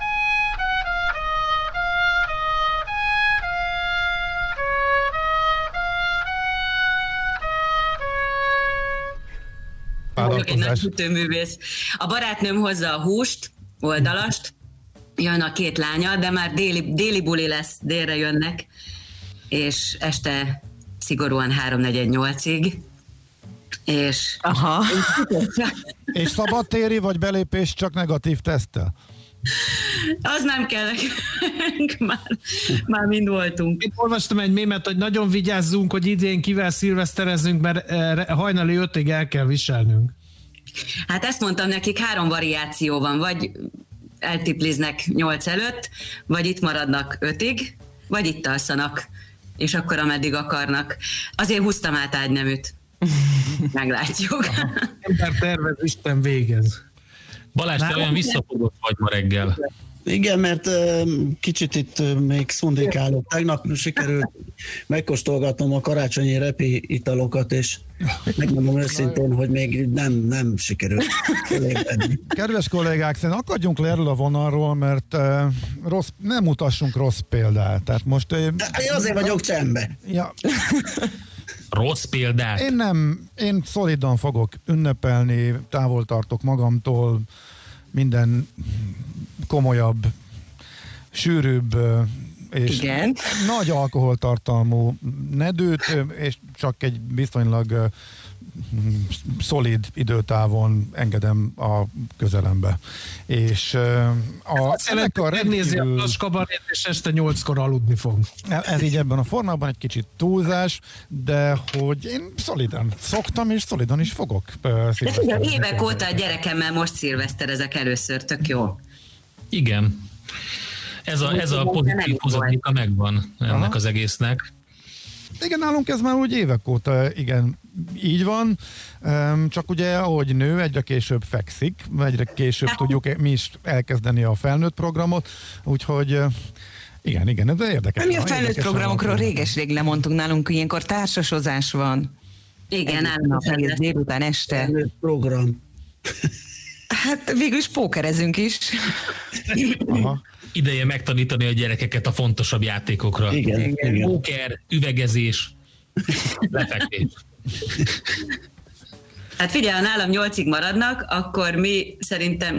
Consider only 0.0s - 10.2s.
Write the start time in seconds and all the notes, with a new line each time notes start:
0.00 G#5
0.58 F#5
0.84 F5
1.14 D#5
1.73 F5
2.27 D#5
2.86 G#5
3.42 F5
4.56 C#5
5.12 D#5
5.73 F5
6.25 F#5
7.41 D#5
7.99 C#5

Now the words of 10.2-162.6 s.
egy vállalkozás. A barátnőm hozza a húst, oldalast, jön a két lánya, de már déli, déli buli lesz, délre jönnek, és este szigorúan 3-4-8-ig. És Aha. És szabadtéri vagy belépés csak negatív tesztel? Az nem kell már, már mind voltunk. Én olvastam egy mémet, hogy nagyon vigyázzunk, hogy idén kivel szilveszterezünk, mert eh, hajnali ötig el kell viselnünk. Hát ezt mondtam nekik, három variáció van, vagy eltipliznek nyolc előtt, vagy itt maradnak ötig, vagy itt alszanak, és akkor ameddig akarnak. Azért húztam át ágyneműt. Meglátjuk. Ember tervez, Isten végez. Balázs, te olyan visszafogott vagy ma reggel. Igen, mert kicsit itt még szundikálok. Tegnap sikerült megkóstolgatnom a karácsonyi repi italokat, és megmondom őszintén, hogy még nem, nem sikerült. Kedves kollégák, szerintem akadjunk le erről a vonalról, mert uh, rossz, nem mutassunk rossz példát. Tehát most... Uh, De én azért vagyok csembe. Ja, Rossz példát. én nem, én szolidan fogok ünnepelni, távol tartok magamtól, minden komolyabb, sűrűbb és Igen. nagy alkoholtartalmú nedőt, és csak egy viszonylag szolid időtávon engedem a közelembe. És a, ennek a Megnézi a rendkívül- és este nyolckor aludni fog. ez így ebben a formában egy kicsit túlzás, de hogy én szolidan szoktam, és szolidan is fogok. De figyelj, évek óta a gyerekemmel most szilveszterezek először, tök jó. Igen. Ez a, ez a pozitív hozadéka megvan ennek Aha. az egésznek. Igen, nálunk ez már úgy évek óta igen, így van, csak ugye ahogy nő, egyre később fekszik, egyre később tudjuk mi is elkezdeni a felnőtt programot, úgyhogy ö, igen, igen, de érdekes. Mi a felnőtt érdekes programokról réges-rég lemondtunk nálunk, ilyenkor társasozás van. Igen, Egész a egész délután, este. Felnőtt program. Hát végül is pókerezünk is. Aha. Ideje megtanítani a gyerekeket a fontosabb játékokra. Igen, igen. Póker, üvegezés, lefektés. Hát figyelj, ha nálam nyolcig maradnak, akkor mi szerintem